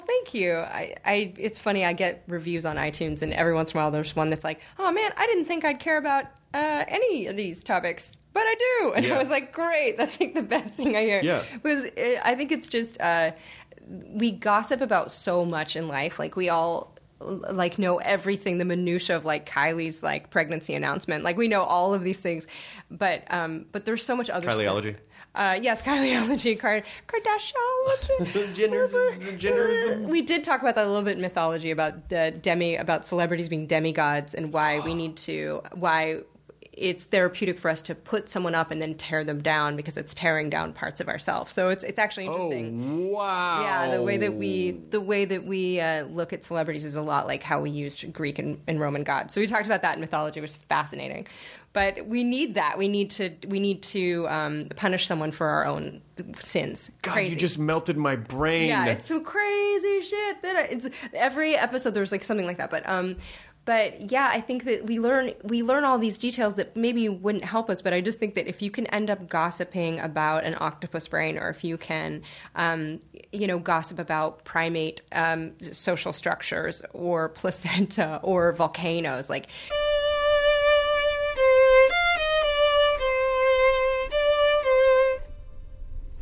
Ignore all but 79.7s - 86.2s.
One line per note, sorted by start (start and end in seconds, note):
79.70 81.35 D5
81.36 81.90 C5
81.90 82.16 F5
82.16 82.43 D#5
82.43 82.98 D5
82.98 84.08 C5
84.11 84.63 D5
84.63 85.18 C5